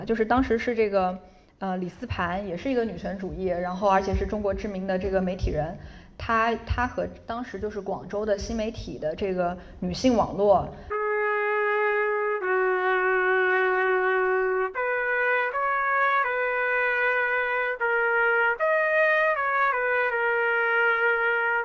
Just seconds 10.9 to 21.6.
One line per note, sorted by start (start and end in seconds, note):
10.90 12.41 G#4
12.41 14.72 F#4
14.75 15.52 B4
15.52 16.24 C#5
16.24 17.77 B4
17.80 18.56 A#4
18.59 19.35 D#5
19.35 19.72 C#5
19.72 20.10 B4
20.10 21.64 A#4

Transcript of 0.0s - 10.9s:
就是当时是这个呃李思盘也是一个女权主义，然后而且是中国知名的这个媒体人，她她和当时就是广州的新媒体的这个女性网络。